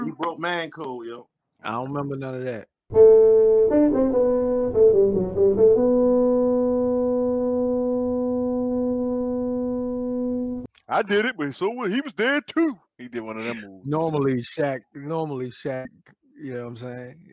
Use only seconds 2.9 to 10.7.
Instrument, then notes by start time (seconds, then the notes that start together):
tuba
2.93 A3
3.70 D4
3.93 C4
4.12 B3
4.73 A3
4.93 G3
5.14 F#3
5.35 G3
5.56 A3
5.75 B3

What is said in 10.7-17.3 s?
I did it, but so what? He was there too. He did one of them moves. Normally, Shaq. Normally, Shaq. You know what I'm saying?